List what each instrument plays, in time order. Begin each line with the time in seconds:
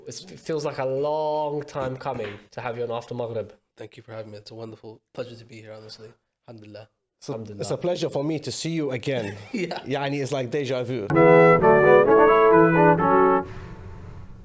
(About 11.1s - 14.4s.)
11.10 tuba E3, trombone B3, horn G#4, trumpet E5
11.58 tuba F#3, trombone A3, horn F#4, trumpet D5
11.81 tuba G#3, trombone B3
12.05 tuba A3, trombone C#4, horn E4, trumpet C#5
12.17 trombone D4
12.27 trombone E4, horn A4
12.51 tuba E3, trumpet B4
12.72 trombone D4, horn G#4
12.98 tuba F#3, trombone C#4, horn F#4, trumpet A4